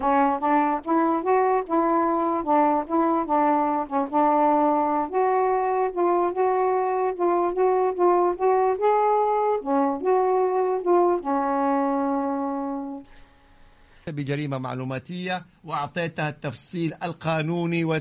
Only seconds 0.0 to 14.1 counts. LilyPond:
\new Staff \with { instrumentName = "saxophone" } { \time 4/4 \tempo 4 = 147 cis'4 d'4 e'4 fis'4 | e'2 d'4 e'4 | d'4. cis'8 d'2~ | d'8 fis'2 f'4 fis'8~ |
fis'4. f'4 fis'4 f'8~ | f'8 fis'4 gis'2 cis'8~ | cis'8 fis'2 f'4 cis'8~ | cis'1 | }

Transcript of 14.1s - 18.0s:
بجريمة معلوماتية وأعطيتها التفصيل القانوني